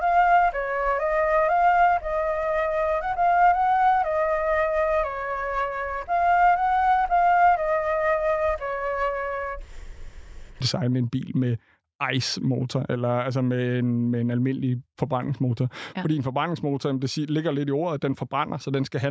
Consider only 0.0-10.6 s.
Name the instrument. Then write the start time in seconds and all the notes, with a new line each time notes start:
flute
0.00 F5
0.52 C#5
0.99 D#5
1.48 F5
2.01 D#5
3.01 F#5
3.16 F5
3.53 F#5
4.03 D#5
5.03 C#5
6.07 F5
6.56 F#5
7.09 F5
7.56 D#5
8.59 C#5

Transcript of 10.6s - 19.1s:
designe en bil med ICE-motor, eller altså med en, med en almindelig forbrændingsmotor. Ja. Fordi en forbrændingsmotor, det ligger lidt i ordet, at den forbrænder, så den skal have